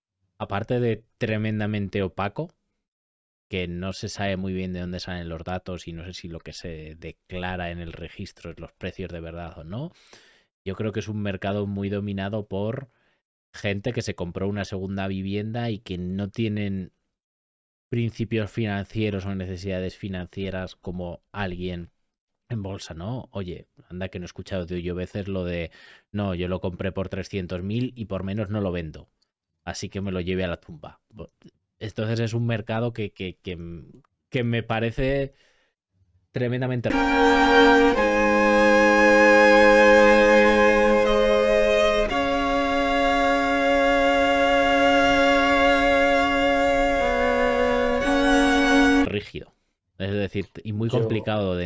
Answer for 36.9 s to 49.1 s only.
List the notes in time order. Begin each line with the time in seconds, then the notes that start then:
36.90 A#3 C#4 A#4 G5
37.94 G#3 D#4 C5 G#5
41.03 G#4 D#5
42.09 C#4 C#5 F5
46.99 B3
48.00 A#3 C#4 F#5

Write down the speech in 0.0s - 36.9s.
aparte de tremendamente opaco, que no se sabe muy bien de dónde salen los datos y no sé si lo que se declara en el registro es los precios de verdad o no yo creo que es un mercado muy dominado por gente que se compró una segunda vivienda y que no tienen principios financieros o necesidades financieras como alguien en bolsa, ¿no? Oye, anda que no he escuchado de yo veces lo de, no, yo lo compré por 300.000 y por menos no lo vendo, así que me lo lleve a la tumba. Entonces es un mercado que, que, que, que me parece tremendamente